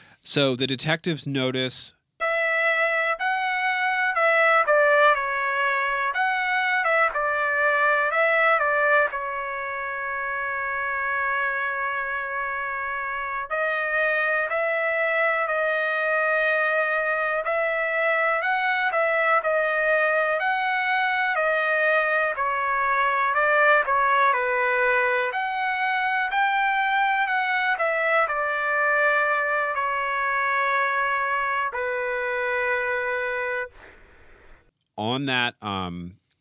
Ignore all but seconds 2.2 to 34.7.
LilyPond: \new Staff \with { instrumentName = "trumpet" } { \time 4/4 \tempo 4 = 61 e''4 fis''4 e''8 d''8 cis''4 | fis''8. e''16 d''4 e''8 d''8 cis''4~ | cis''2.~ cis''8 dis''8~ | dis''8 e''4 dis''2 e''8~ |
e''8 fis''8 e''8 dis''4 fis''4 dis''8~ | dis''8 cis''4 d''8 cis''8 b'4 fis''8~ | fis''8 g''4 fis''8 e''8 d''4. | cis''2 b'2 | }